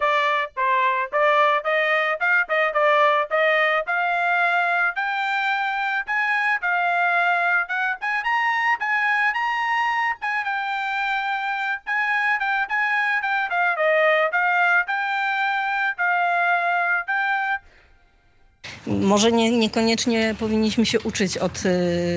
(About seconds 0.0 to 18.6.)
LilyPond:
\new Staff \with { instrumentName = "trumpet" } { \time 4/4 \tempo 4 = 109 d''4 c''4 d''4 dis''4 | f''8 dis''8 d''4 dis''4 f''4~ | f''4 g''2 gis''4 | f''2 fis''8 gis''8 ais''4 |
gis''4 ais''4. gis''8 g''4~ | g''4. gis''4 g''8 gis''4 | g''8 f''8 dis''4 f''4 g''4~ | g''4 f''2 g''4 | }